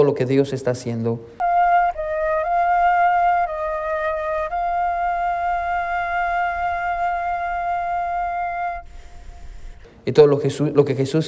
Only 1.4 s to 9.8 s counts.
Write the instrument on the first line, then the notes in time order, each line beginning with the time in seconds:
flute
1.40 F5
1.95 D#5
2.43 F5
3.46 D#5
4.49 F5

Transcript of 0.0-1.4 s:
lo que Dios está haciendo.